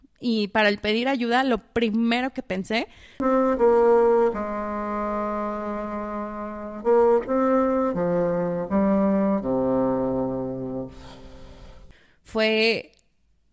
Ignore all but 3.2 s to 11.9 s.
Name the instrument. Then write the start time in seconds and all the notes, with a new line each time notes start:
bassoon
3.20 C4
3.58 A#3
4.33 G#3
6.83 A#3
7.26 C4
7.94 F3
8.69 G3
9.41 C3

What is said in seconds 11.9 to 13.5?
fue,